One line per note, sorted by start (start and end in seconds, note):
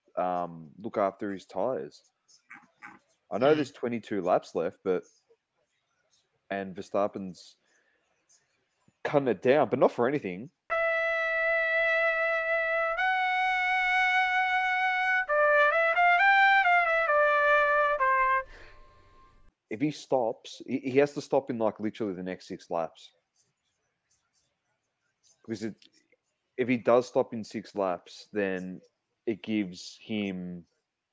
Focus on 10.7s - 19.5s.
10.70 12.97 E5
12.97 15.26 F#5
15.27 15.71 D5
15.71 15.94 E5
15.95 16.18 F5
16.18 16.64 G5
16.64 16.85 F5
16.85 17.07 E5
17.07 17.99 D5
17.99 18.45 C5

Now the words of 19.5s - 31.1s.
If he stops, he, he has to stop in like literally the next six laps. Because it, if he does stop in six laps, then it gives him